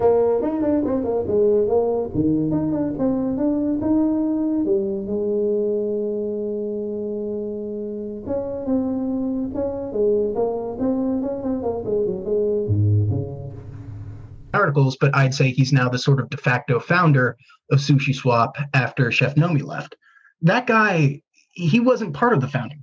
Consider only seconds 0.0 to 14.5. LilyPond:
\new Staff \with { instrumentName = "tuba" } { \time 4/4 \tempo 4 = 142 ais4 dis'8 d'8 c'8 ais8 gis4 | ais4 dis4 dis'8 d'8 c'4 | d'4 dis'2 g4 | gis1~ |
gis2.~ gis8 cis'8~ | cis'8 c'2 cis'4 gis8~ | gis8 ais4 c'4 cis'8 c'8 ais8 | gis8 fis8 gis4 gis,4 cis4 | }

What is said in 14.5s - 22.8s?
articles, but I'd say he's now the sort of de facto founder of Sushi Swap after Chef Nomi left. That guy, he wasn't part of the founding